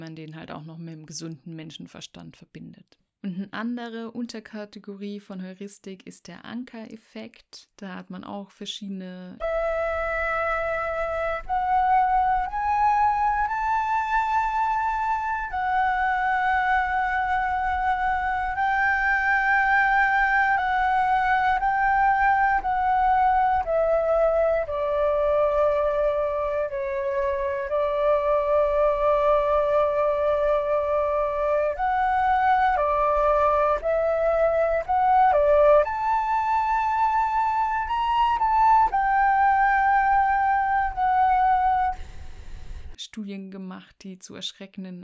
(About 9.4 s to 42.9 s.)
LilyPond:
\new Staff \with { instrumentName = "flute" } { \time 4/4 \tempo 4 = 59 e''2 fis''4 gis''4 | a''2 fis''2~ | fis''4 g''2 fis''4 | g''4 fis''4 e''4 d''4~ |
d''4 cis''4 d''2~ | d''2 fis''4 d''4 | e''4 fis''8 d''8 a''2 | ais''8 a''8 g''2 fis''4 | }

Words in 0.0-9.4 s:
man den halt auch noch mit dem gesunden Menschenverstand verbindet. Und eine andere Unterkategorie von Heuristik ist der Anker-Effekt. Da hat man auch verschiedene